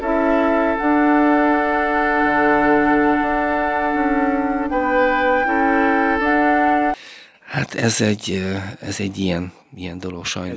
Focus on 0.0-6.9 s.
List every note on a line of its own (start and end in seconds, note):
0.00 0.75 C#4
0.00 0.78 E4
0.00 4.69 A4
0.00 0.77 E5
0.77 5.45 D4
0.77 2.24 D4
0.77 4.68 F#5
2.24 3.17 D3
3.21 3.94 D4
3.94 4.69 C#4
4.68 5.45 B3
4.68 5.46 B4
4.68 6.18 G5
5.45 6.19 C#4
5.45 6.20 E4
5.45 6.94 A4
6.19 6.94 D4
6.19 6.94 F#5